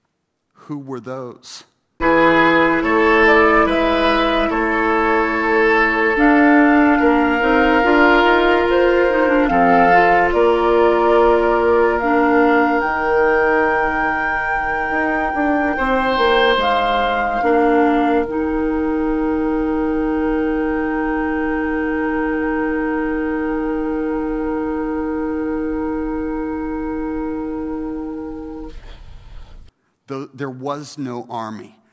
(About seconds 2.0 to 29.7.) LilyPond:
<<
  \new Staff \with { instrumentName = "flute" } { \time 4/4 \tempo 4 = 72 b'4 cis''8 d''8 e''4 cis''4~ | cis''4 f''2. | c''4 f''4 d''2 | f''4 g''2.~ |
g''4. f''2 g''8~ | g''1~ | g''1~ | g''1 | }
  \new Staff \with { instrumentName = "oboe" } { \time 4/4 gis'4 a'4 b'4 a'4~ | a'2 ais'2~ | ais'4 a'4 ais'2~ | ais'1~ |
ais'8 c''2 ais'4.~ | ais'1~ | ais'1~ | ais'1 | }
  \new Staff \with { instrumentName = "clarinet" } { \time 4/4 e'1~ | e'4 d'4. dis'8 f'4~ | f'8 dis'16 d'16 c'8 f'2~ f'8 | d'4 dis'2.~ |
dis'2~ dis'8 d'4 dis'8~ | dis'1~ | dis'1~ | dis'1 | }
  \new Staff \with { instrumentName = "bassoon" } { \time 4/4 e4 a4 gis4 a4~ | a4 d'4 ais8 c'8 d'8 dis'8 | f'4 f4 ais2~ | ais4 dis2~ dis8 dis'8 |
d'8 c'8 ais8 gis4 ais4 dis8~ | dis1~ | dis1~ | dis1 | }
>>